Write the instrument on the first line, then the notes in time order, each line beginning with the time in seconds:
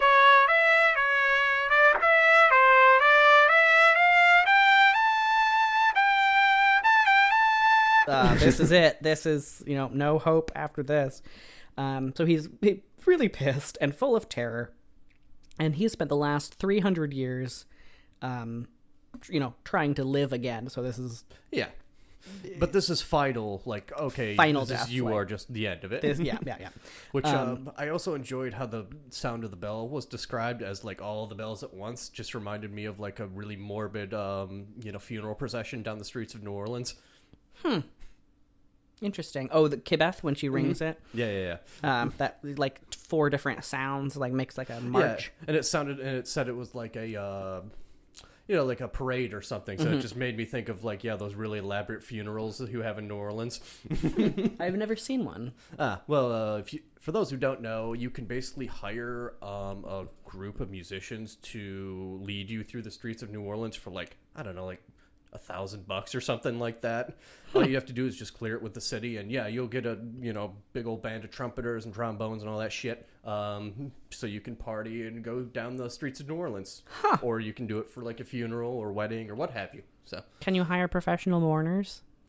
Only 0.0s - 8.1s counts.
trumpet
0.00 C#5
0.47 E5
0.95 C#5
1.69 D5
2.01 E5
2.50 C5
3.00 D5
3.48 E5
3.95 F5
4.46 G5
4.94 A5
5.95 G5
6.83 A5
7.05 G5
7.30 A5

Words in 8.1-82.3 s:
uh, this is it. This is you know no hope after this. Um, so he's really pissed and full of terror, and he spent the last three hundred years, um, you know, trying to live again. So this is yeah. But this is final, like okay, Final this is- death, you like- are just the end of it. this yeah yeah yeah. Which um, I also enjoyed how the sound of the bell was described as like all the bells at once. Just reminded me of like a really morbid, um, you know, funeral procession down the streets of New Orleans. Hmm. Interesting. Oh, the Kibeth when she rings it. Yeah, yeah, yeah. Um, that like four different sounds like makes like a march. Yeah, and it sounded and it said it was like a uh, you know like a parade or something. So Mm-hmm. it just made me think of like yeah those really elaborate funerals that you have in New Orleans. I've never seen one. Ah, well, uh, if you, for those who don't know, you can basically hire um, a group of musicians to lead you through the streets of New Orleans for like I don't know, like a thousand bucks or something like that. All you have to do is just clear it with the city, and yeah, you'll get a you know big old band of trumpeters and trombones and all that shit. Um, so you can party and go down the streets of New Orleans, or you can do it for like a funeral or wedding or what have you. So Can you hire professional mourners?